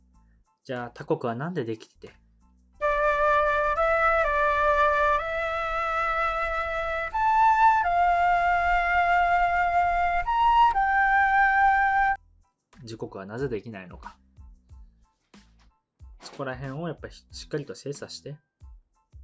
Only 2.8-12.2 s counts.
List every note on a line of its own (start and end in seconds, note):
2.80 3.76 D5
3.76 4.24 E5
4.24 5.18 D5
5.18 7.10 E5
7.12 7.83 A5
7.83 10.23 F5
10.25 10.73 A#5
10.73 12.16 G5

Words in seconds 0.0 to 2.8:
じゃあ他国はなんでできてて、